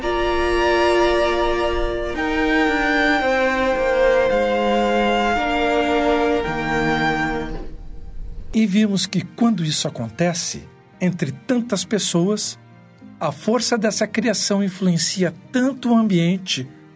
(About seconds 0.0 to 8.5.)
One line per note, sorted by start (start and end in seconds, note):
0.00 2.14 A#3
0.00 2.15 F4
0.00 2.15 D5
0.00 2.15 A#5
2.14 2.67 D#4
2.14 5.36 D#4
2.14 3.20 A#4
2.14 4.29 G5
2.67 3.21 D4
3.20 3.75 C4
3.20 5.33 C5
3.76 4.29 A#3
4.29 5.36 G#3
4.29 6.42 F5
5.33 6.44 A#3
5.33 6.44 D4
5.33 7.48 A#4
6.42 7.54 D#3
6.42 7.51 A#3
6.42 7.49 G5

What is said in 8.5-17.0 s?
E vimos que quando isso acontece, entre tantas pessoas, a força dessa criação influencia tanto o ambiente